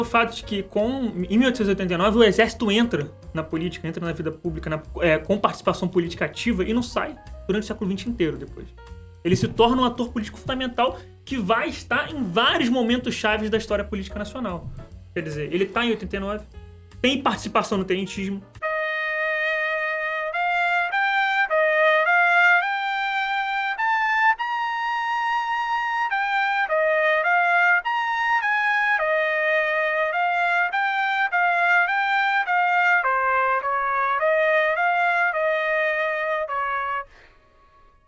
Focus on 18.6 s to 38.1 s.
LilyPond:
\new Staff \with { instrumentName = "trumpet" } { \time 4/4 \tempo 4 = 104 dis''2. f''4 | g''4 dis''4 f''4 g''4~ | g''4 a''4 ais''2~ | ais''4 g''4 dis''4 f''4 |
ais''4 gis''4 dis''2 | f''4 g''4 f''4 g''4 | f''4 c''4 cis''4 dis''4 | f''4 dis''2 cis''4 | }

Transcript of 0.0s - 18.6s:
fato de que com, em 1889 o exército entra na política, entra na vida pública na- é, com participação política ativa e não sai durante o século XX inteiro depois. Ele se torna um ator político fundamental que vai estar em vários momentos chaves da história política nacional. Quer dizer, ele está em 89, tem participação no tenentismo,